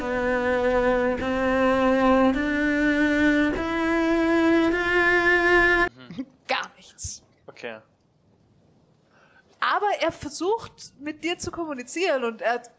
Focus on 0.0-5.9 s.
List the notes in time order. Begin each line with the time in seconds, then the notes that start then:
0.00 B3
1.20 C4
2.34 D4
3.56 E4
4.72 F4